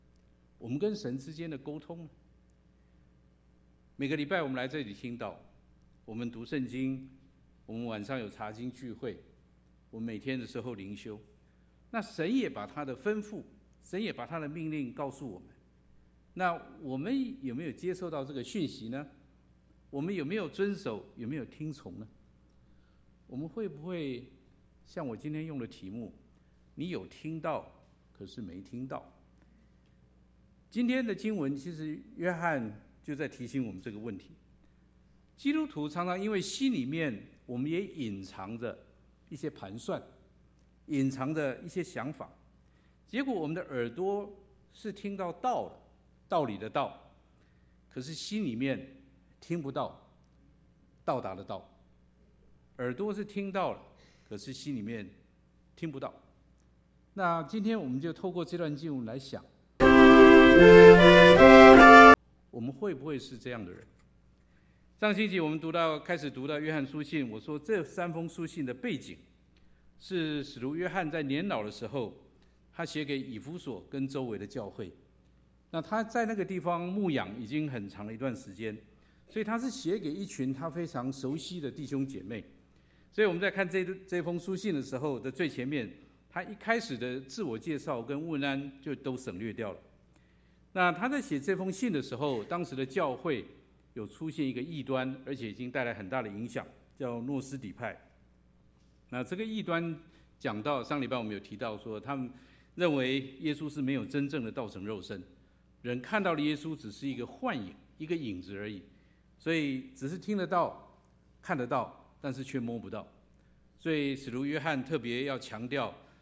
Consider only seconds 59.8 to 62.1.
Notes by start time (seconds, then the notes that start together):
59.80 C4 E4 G4 C5
60.55 F3 F4 A4
60.97 B4 D5
61.35 C4 G4 C5 E5
61.75 A4 D5 F5